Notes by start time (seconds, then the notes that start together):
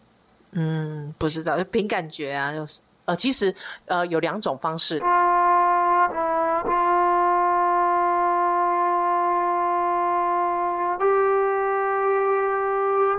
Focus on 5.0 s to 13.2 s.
5.00 F4
6.10 E4
6.66 F4
11.00 G4